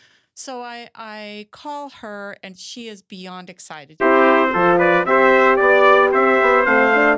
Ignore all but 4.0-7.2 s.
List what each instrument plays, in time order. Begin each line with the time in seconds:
4.00 bassoon C4, horn E4, trumpet G4 C5
4.53 bassoon F3, horn F4, trumpet A4
4.78 trumpet B4 D5
5.05 bassoon C4, horn G4, trumpet C5 E5
5.56 bassoon B3, trumpet D5
6.12 bassoon C4, trumpet C5 E5
6.41 bassoon B3
6.65 bassoon A3, horn C4, trumpet F5
6.93 horn D4